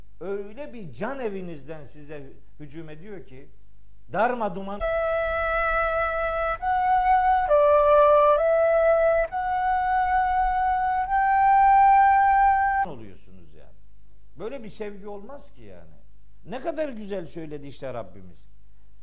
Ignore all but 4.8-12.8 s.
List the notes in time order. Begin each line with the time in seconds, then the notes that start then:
4.80 E5
6.59 F#5
7.48 D5
8.37 E5
9.29 F#5
11.06 G5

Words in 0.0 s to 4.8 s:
öyle bir can evinizden size hücum ediyor ki darma duman